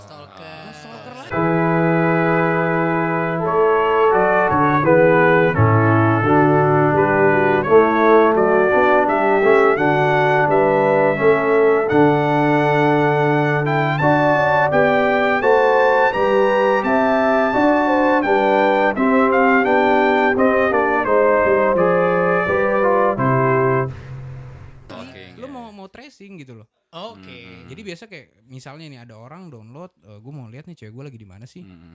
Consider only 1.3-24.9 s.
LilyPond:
<<
  \new Staff \with { instrumentName = "trumpet" } { \time 4/4 \tempo 4 = 85 b'2. cis''4 | d''8 cis''8 b'4 a'2 | b'4 cis''4 d''4 e''4 | fis''4 e''2 fis''4~ |
fis''4. g''8 a''4 g''4 | a''4 ais''4 a''2 | g''4 e''8 f''8 g''4 dis''8 d''8 | c''4 d''2 c''4 | }
  \new Staff \with { instrumentName = "horn" } { \time 4/4 gis'2. a'4~ | a'4 gis'4 e'4 fis'4 | g'8 fis'8 e'4 fis'4 g'4 | fis'4 b'4 a'2~ |
a'2 d''2 | c''4 b'4 e''4 d''8 c''8 | b'4 g'2. | c''2 b'4 g'4 | }
  \new Staff \with { instrumentName = "trombone" } { \time 4/4 e'1 | fis'4 b4 cis'4 d'4~ | d'4 a4. d'4 cis'8 | d'2 cis'4 d'4~ |
d'4. e'8 fis'4 g'4 | fis'4 g'2 fis'4 | d'4 c'4 d'4 c'8 d'8 | dis'4 gis'4 g'8 f'8 e'4 | }
  \new Staff \with { instrumentName = "tuba" } { \time 4/4 e2. a4 | fis8 d8 e4 a,4 d4 | g4 a4 fis8 b8 g8 a8 | d4 g4 a4 d4~ |
d2 d'8 cis'8 b4 | a4 g4 c'4 d'4 | g4 c'4 b4 c'8 ais8 | gis8 g8 f4 g4 c4 | }
>>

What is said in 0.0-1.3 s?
Stalker. Lu stalker lagi.